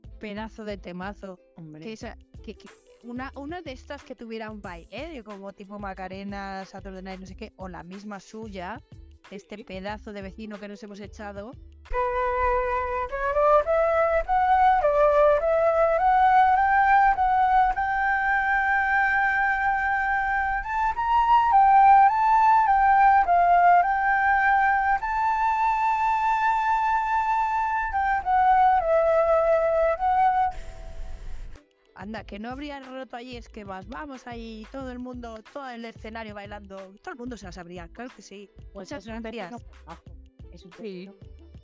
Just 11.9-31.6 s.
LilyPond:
\new Staff \with { instrumentName = "flute" } { \time 4/4 \tempo 4 = 103 b'2 cis''8 d''8 e''4 | fis''4 d''4 e''4 fis''4 | g''4 fis''4 g''2~ | g''2. a''8 ais''8~ |
ais''8 g''4 a''4 g''4 f''8~ | f''8 g''2 a''4.~ | a''2.~ a''8 g''8 | fis''4 e''2 fis''4 | }